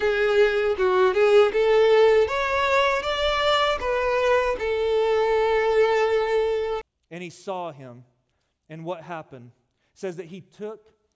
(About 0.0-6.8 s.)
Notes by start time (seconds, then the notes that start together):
0.00 G#4
0.78 F#4
1.14 G#4
1.52 A4
2.28 C#5
3.02 D5
3.80 B4
4.58 A4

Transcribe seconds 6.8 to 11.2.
and he saw him. And what happened? It says that he took